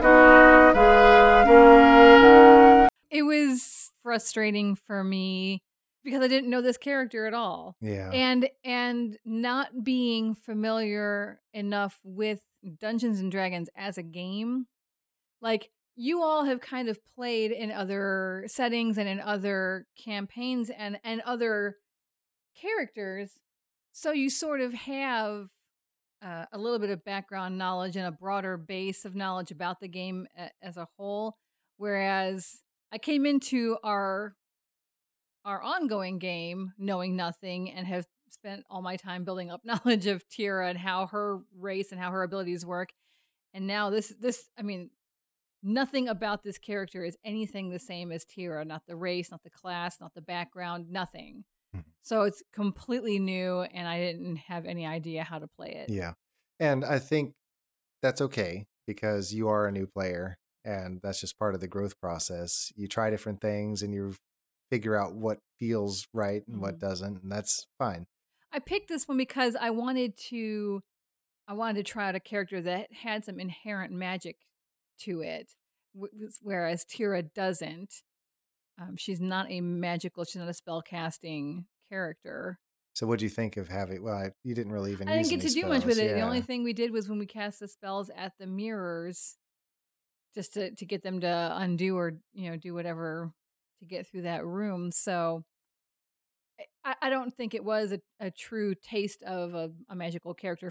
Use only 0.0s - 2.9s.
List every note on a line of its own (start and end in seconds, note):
0.00 0.72 B3
0.00 0.73 D#4
0.00 0.73 F#4
0.00 0.73 D#5
0.73 1.46 G#3
0.73 1.44 G#4
0.73 1.45 B4
0.73 2.19 F5
1.44 2.18 A#3
1.44 2.88 C#4
1.44 2.89 A#4
2.19 2.89 D#3
2.19 2.89 F#5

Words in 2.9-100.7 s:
it was frustrating for me because I didn't know this character at all. Yeah, And and not being familiar enough with Dungeons and Dragons as a game. Like you all have kind of played in other settings and in other campaigns and and other characters. So you sort of have uh, a little bit of background knowledge and a broader base of knowledge about the game a- as a whole. Whereas I came into our our ongoing game knowing nothing and have spent all my time building up knowledge of Tira and how her race and how her abilities work. And now this this I mean nothing about this character is anything the same as Tira, not the race, not the class, not the background, nothing. Mhm. So it's completely new and I didn't have any idea how to play it. yeah. And I think that's okay because you are a new player, and that's just part of the growth process. You try different things, and you figure out what feels right and what Mhm. doesn't, and that's fine. I picked this one because I wanted to I wanted to try out a character that had some inherent magic to it, whereas Tira doesn't. Um, she's not a magical, she's not a spell casting character. So, what do you think of having? Well, I, you didn't really even. I didn't get to any do much with spells, it. The only thing we did was when we cast the spells at the mirrors, just to to get them to undo or you know do whatever to get through that room. So I, I don't think it was a, a true taste of a, a magical character